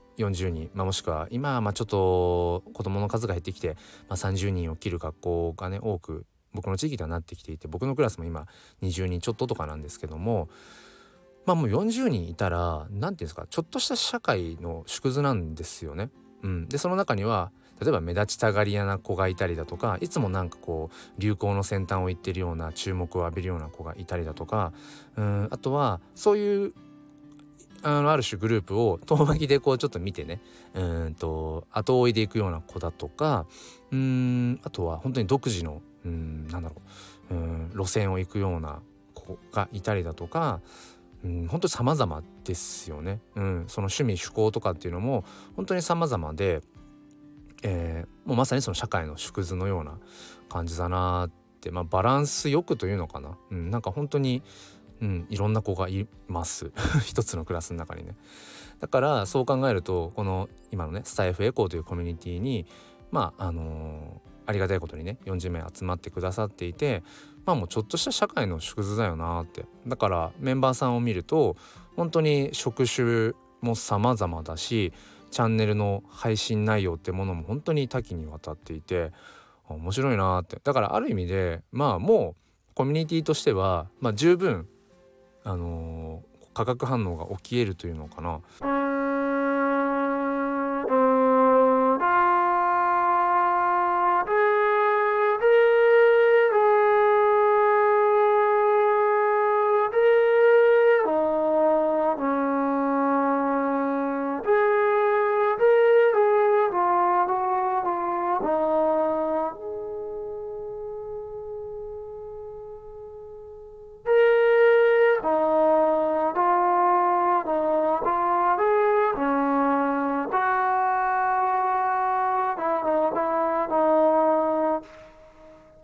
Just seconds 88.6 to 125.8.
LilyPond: \new Staff \with { instrumentName = "trombone" } { \time 4/4 \tempo 4 = 53 cis'2 c'4 f'4~ | f'4 gis'4 ais'4 gis'4~ | gis'2 ais'4 dis'4 | cis'2 gis'4 ais'8 gis'8 |
f'8 fis'8 f'8 dis'4 gis'4.~ | gis'2~ gis'8 ais'4 dis'8~ | dis'8 f'4 dis'8 f'8 gis'8 cis'4 | fis'2 e'16 dis'16 e'8 dis'4 | }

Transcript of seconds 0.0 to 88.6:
40人、まあ、もしくは今はまあちょっと子どもの数が減ってきて、まあ、30人を切る学校がね多く 僕の地域ではなってきていて僕のクラスも今 20人ちょっととかなんですけども まあもう40人いたら何て言うんですかちょっとした社会の縮図なんですよね。うん、でその中には例えば目立ちたがり屋な子がいたりだとかいつもなんかこう流行の先端を行ってるような注目を浴びるような子がいたりだとかうん。あとはそういうあのある種グループを遠巻きでこうちょっと見てねうんと後追いでいくような子だとかうん。あとは本当に独自のうんなんだろう。うん路線を行くような子がいたりだとかうん、本当に様々ですよね、うん、その趣味趣向とかっていうのも本当に様々で、えー、もうまさにその社会の縮図のような感じだなって、まあ、バランスよくというのかな、うん、なんか本当に、うん、いろんな子がいます。一つのクラスの中にね。だからそう考えるとこの今のねスタイフエコーというコミュニティに まああのーありがたいことにね40名集まってくださっていて まあもうちょっとした社会の縮図だよなって。だからメンバーさんを見ると本当に職種も様々だしチャンネルの配信内容ってものも本当に多岐にわたっていて面白いなって。だからある意味でまあもうコミュニティとしては、まあ、十分あのー、化学反応が起きえるというのかな、